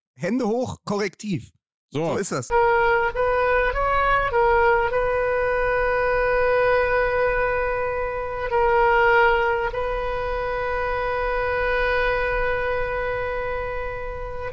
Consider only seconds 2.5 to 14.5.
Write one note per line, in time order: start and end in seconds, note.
2.50 3.10 A#4
3.14 3.73 B4
3.73 4.31 C#5
4.31 4.91 A#4
4.91 8.50 B4
8.50 9.70 A#4
9.72 14.52 B4